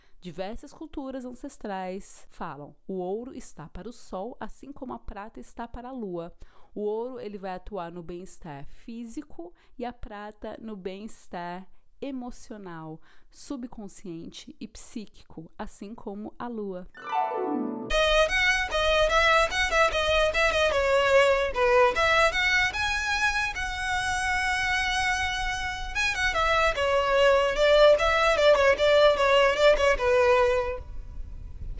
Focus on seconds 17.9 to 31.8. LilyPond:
\new Staff \with { instrumentName = "violin" } { \time 4/4 \tempo 4 = 149 dis''4 fis''4 dis''4 e''4 | fis''8 e''8 dis''4 e''8 dis''8 cis''4~ | cis''4 b'4 e''4 fis''4 | gis''2 fis''2~ |
fis''1 | gis''8 fis''8 e''4 cis''2 | d''4 e''4 d''8 cis''8 d''4 | cis''4 d''8 cis''8 b'2 | }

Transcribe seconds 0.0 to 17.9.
diversas culturas ancestrais falam: o ouro está para o sol, assim como a prata está para a lua. O ouro ele vai atuar no bem-estar físico e a prata no bem-estar emocional, subconsciente e psíquico, assim como a lua.